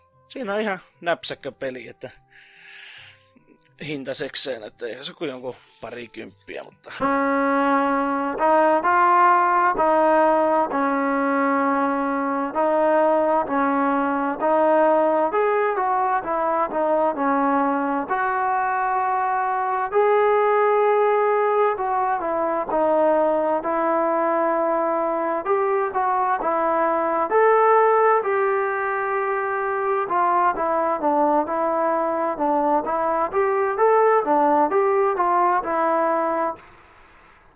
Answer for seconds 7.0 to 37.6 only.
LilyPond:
\new Staff \with { instrumentName = "trombone" } { \time 4/4 \tempo 4 = 65 cis'4. dis'8 f'4 dis'4 | cis'2 dis'4 cis'4 | dis'4 gis'8 fis'8 e'8 dis'8 cis'4 | fis'2 gis'2 |
fis'8 e'8 dis'4 e'2 | g'8 fis'8 e'4 a'4 g'4~ | g'4 f'8 e'8 d'8 e'4 d'8 | e'8 g'8 a'8 d'8 g'8 f'8 e'4 | }